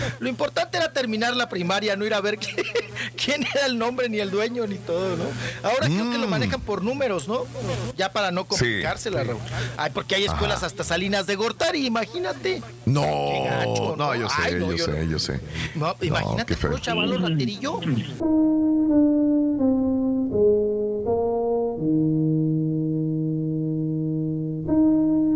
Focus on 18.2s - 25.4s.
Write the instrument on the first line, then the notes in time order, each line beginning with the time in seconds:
tuba
18.20 D#4
18.89 D4
19.58 C4
20.32 G#3
21.05 A#3
21.77 D#3
24.67 D#4